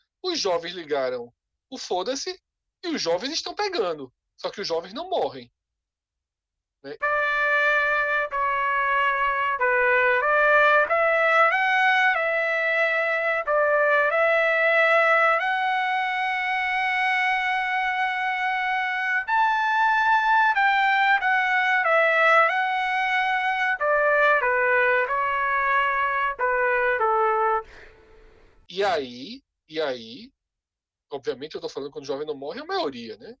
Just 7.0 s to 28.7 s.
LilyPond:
\new Staff \with { instrumentName = "trumpet" } { \time 4/4 \tempo 4 = 93 d''2 cis''2 | b'4 d''4 e''4 fis''4 | e''2 d''4 e''4~ | e''4 fis''2.~ |
fis''2. a''4~ | a''4 g''4 fis''4 e''4 | fis''2 d''4 b'4 | cis''2 b'4 a'4 | }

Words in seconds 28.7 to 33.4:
E aí, e aí, obviamente eu tô falando quando o jovem não morre, é a maioria, né?